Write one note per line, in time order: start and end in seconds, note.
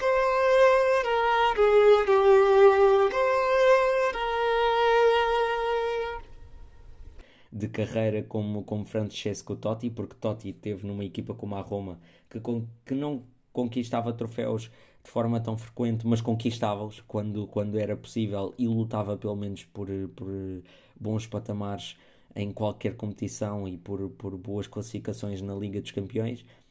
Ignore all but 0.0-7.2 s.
0.00 1.03 C5
1.03 1.55 A#4
1.55 2.06 G#4
2.06 3.10 G4
3.11 4.12 C5
4.12 6.19 A#4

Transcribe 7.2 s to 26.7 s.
de carreira como, como Francesco Totti, porque Totti teve numa equipa como a Roma que, que não conquistava troféus de forma tão frequente, mas conquistava-os quando, quando era possível e lutava pelo menos por, por bons patamares em qualquer competição e por, por boas classificações na Liga dos Campeões.